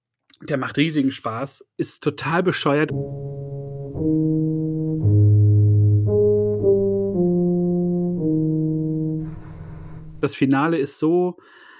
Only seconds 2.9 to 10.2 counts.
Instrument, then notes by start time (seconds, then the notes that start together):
tuba
2.90 C#3
3.96 D#3
5.01 G#2
6.06 G#3
6.62 G3
7.13 F3
8.17 D#3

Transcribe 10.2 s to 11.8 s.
Das Finale ist so,